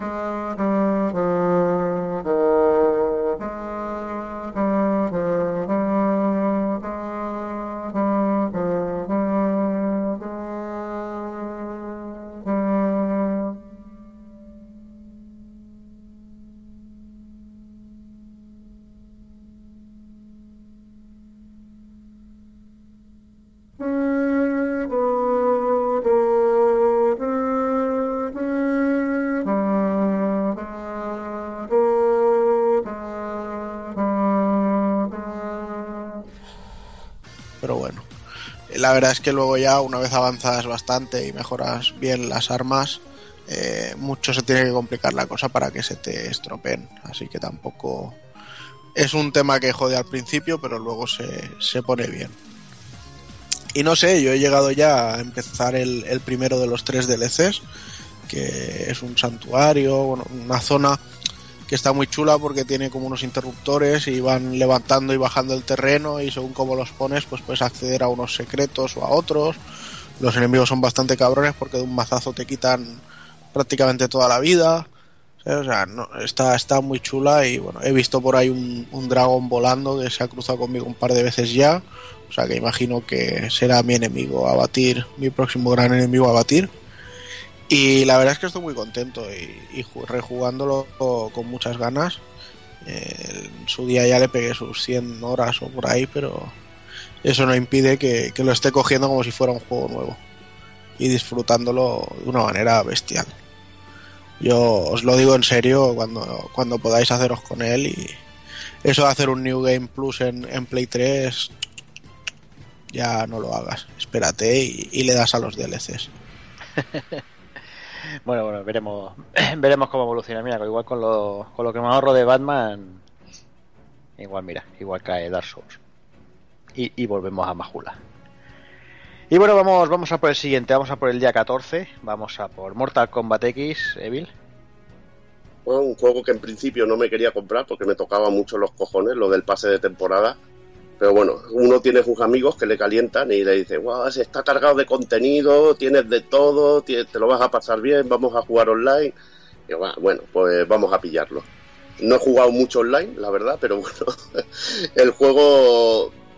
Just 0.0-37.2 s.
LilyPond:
\new Staff \with { instrumentName = "bassoon" } { \time 4/4 \tempo 4 = 53 gis8 g8 f4 dis4 gis4 | g8 f8 g4 gis4 g8 f8 | g4 gis2 g4 | gis1~ |
gis1~ | gis4 cis'4 b4 ais4 | c'4 cis'4 g4 gis4 | ais4 gis4 g4 gis4 | }